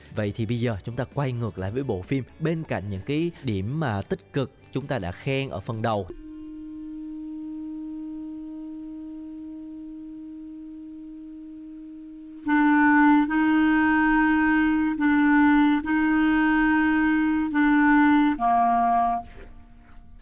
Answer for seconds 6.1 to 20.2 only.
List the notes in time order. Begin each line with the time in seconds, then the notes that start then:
6.10 D#4
12.45 D4
13.27 D#4
14.97 D4
15.83 D#4
17.51 D4
18.37 A#3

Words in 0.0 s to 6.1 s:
Vậy thì bây giờ chúng ta quay ngược lại với bộ phim. Bên cạnh những cái điểm mà tích cực chúng ta đã khen ở phần đầu